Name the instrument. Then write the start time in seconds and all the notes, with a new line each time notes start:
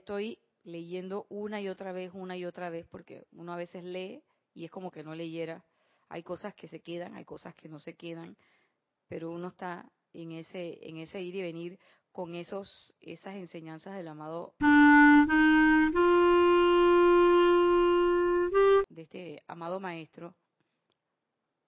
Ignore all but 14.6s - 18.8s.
clarinet
14.61 D4
15.26 D#4
15.92 F4
18.51 G4